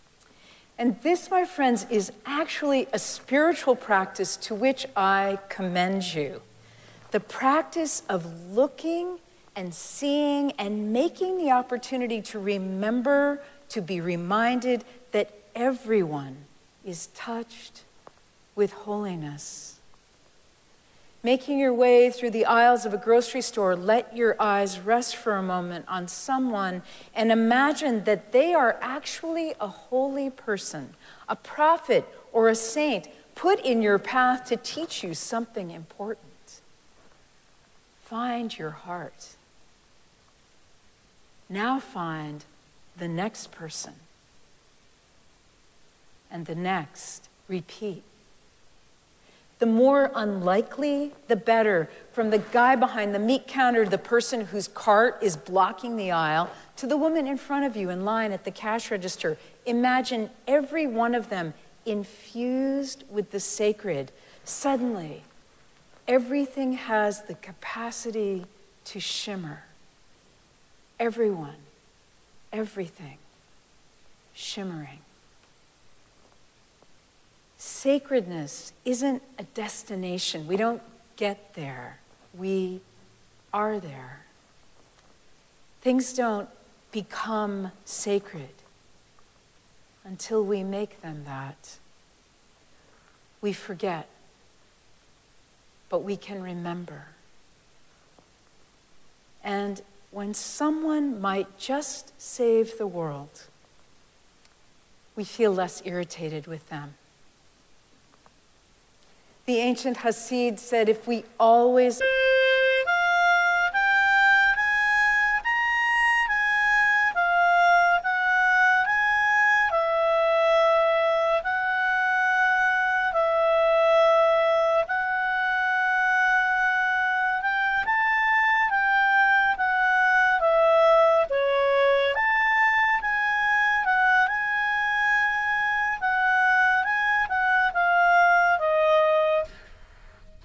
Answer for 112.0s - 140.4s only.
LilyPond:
\new Staff \with { instrumentName = "clarinet" } { \time 4/4 \tempo 4 = 70 c''4 f''4 g''4 gis''4 | ais''4 gis''4 f''4 fis''4 | gis''4 e''2 fis''4~ | fis''4 e''2 fis''4~ |
fis''2 g''8 a''4 g''8~ | g''8 fis''4 e''4 cis''4 a''8~ | a''8 gis''4 fis''8 gis''2 | fis''4 gis''8 fis''8 f''4 dis''4 | }